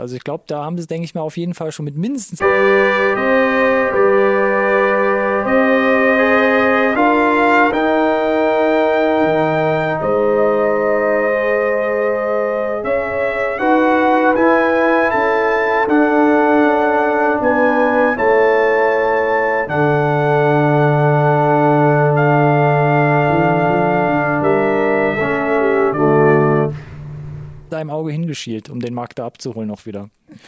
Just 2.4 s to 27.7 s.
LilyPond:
<<
  \new Staff \with { instrumentName = "trumpet" } { \time 4/4 \tempo 4 = 79 d''4 dis''4 d''2 | dis''2 f''4 g''4~ | g''2 dis''2~ | dis''4.~ dis''16 e''4 fis''4 gis''16~ |
gis''8. a''4 fis''2 gis''16~ | gis''8. a''2 fis''4~ fis''16~ | fis''2 f''2~ | f''4 e''2 d''4 | }
  \new Staff \with { instrumentName = "horn" } { \time 4/4 b'4 c''4 b'2 | c''2 ais'2~ | ais'2 c''2~ | c''4.~ c''16 cis''4 b'4~ b'16~ |
b'8. a'2. b'16~ | b'8. cis''2 a'4~ a'16~ | a'1~ | a'4 ais'4 a'8 g'8 fis'4 | }
  \new Staff \with { instrumentName = "trombone" } { \time 4/4 g'1~ | g'4 gis'4 f'4 dis'4~ | dis'2.~ dis'8. gis'16~ | gis'2~ gis'8. fis'4 e'16~ |
e'4.~ e'16 d'2~ d'16~ | d'8. e'2 d'4~ d'16~ | d'1~ | d'2 cis'4 a4 | }
  \new Staff \with { instrumentName = "tuba" } { \time 4/4 g4 c'4 g2 | c'2 d'4 dis'4~ | dis'4 dis4 gis2~ | gis4.~ gis16 cis'4 dis'4 e'16~ |
e'8. cis'4 d'4 cis'4 b16~ | b8. a2 d4~ d16~ | d2.~ d8 e8 | f8 d8 g4 a4 d4 | }
>>